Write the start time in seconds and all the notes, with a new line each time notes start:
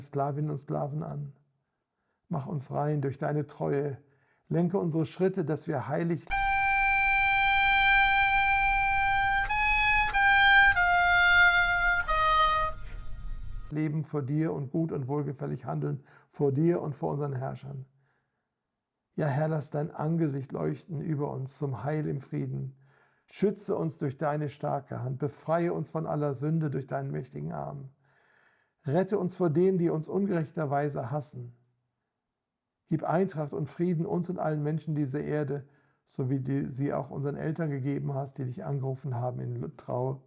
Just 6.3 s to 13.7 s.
6.30 G5
9.48 G#5
10.13 G5
10.75 F5
12.07 D#5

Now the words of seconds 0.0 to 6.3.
Sklavinnen und Sklaven an. Mach uns rein durch deine Treue. Lenke unsere Schritte, dass wir heilig